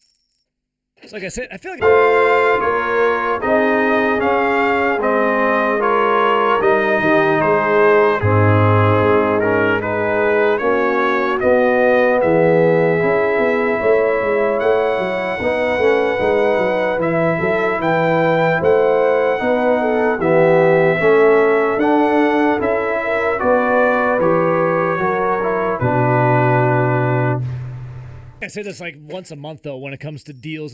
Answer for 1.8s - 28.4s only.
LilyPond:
<<
  \new Staff \with { instrumentName = "trumpet" } { \time 4/4 \tempo 4 = 75 f''4 cis''4 dis''4 f''4 | dis''4 cis''4 dis''4 c''4 | gis'4. ais'8 b'4 cis''4 | dis''4 e''2. |
fis''2. e''4 | g''4 fis''2 e''4~ | e''4 fis''4 e''4 d''4 | cis''2 b'2 | }
  \new Staff \with { instrumentName = "horn" } { \time 4/4 c''4 ais'4 gis'2~ | gis'4 ais'4. g'8 gis'4 | dis'2 gis'4 fis'4~ | fis'4 gis'2 cis''4~ |
cis''4 b'2~ b'8 a'8 | b'4 c''4 b'8 a'8 g'4 | a'2~ a'8 ais'8 b'4~ | b'4 ais'4 fis'2 | }
  \new Staff \with { instrumentName = "trombone" } { \time 4/4 f'2 dis'4 cis'4 | c'4 f'4 dis'2 | c'4. cis'8 dis'4 cis'4 | b2 e'2~ |
e'4 dis'8 cis'8 dis'4 e'4~ | e'2 dis'4 b4 | cis'4 d'4 e'4 fis'4 | g'4 fis'8 e'8 d'2 | }
  \new Staff \with { instrumentName = "tuba" } { \time 4/4 a4 ais4 c'4 cis'4 | gis2 g8 dis8 gis4 | gis,4 gis2 ais4 | b4 e4 cis'8 b8 a8 gis8 |
a8 fis8 b8 a8 gis8 fis8 e8 fis8 | e4 a4 b4 e4 | a4 d'4 cis'4 b4 | e4 fis4 b,2 | }
>>